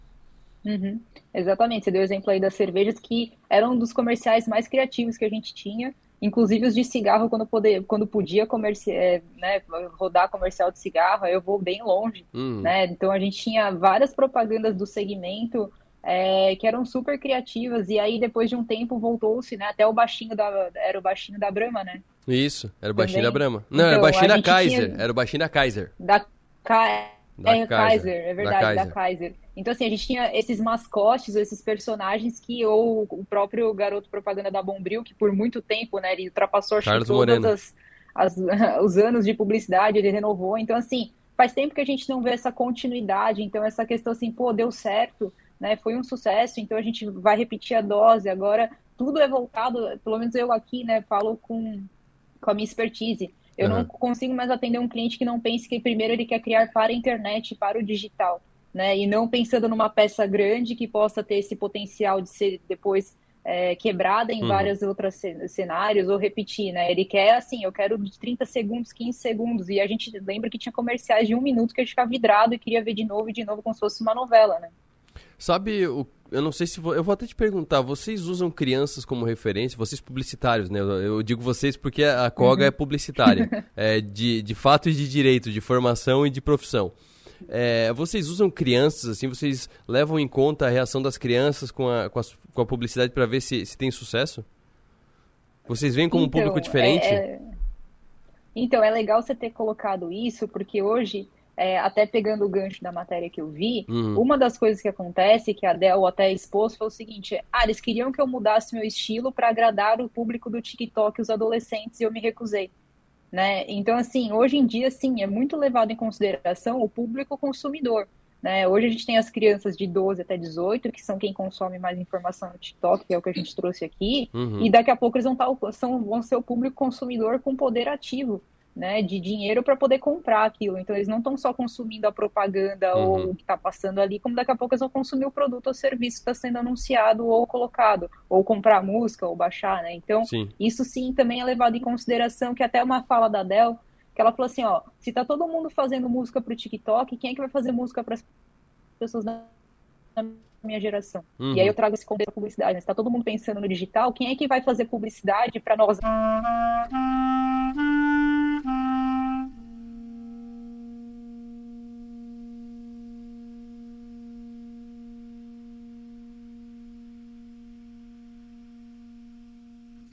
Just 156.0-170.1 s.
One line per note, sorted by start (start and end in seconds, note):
156.02 156.42 A3
156.42 156.85 A#3
156.91 157.74 C4
157.74 158.61 D4
158.63 159.49 C4
159.49 170.12 A#3